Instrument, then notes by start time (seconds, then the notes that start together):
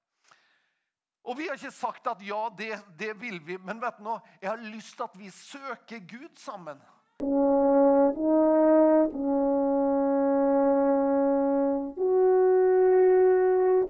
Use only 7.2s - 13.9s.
horn
7.20 C#4
8.14 D#4
9.13 C#4
11.97 F#4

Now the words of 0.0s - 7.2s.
Og vi har ikke sagt at ja, det, det vil vi, men vet du nå, jeg har lyst til at vi søker Gud sammen.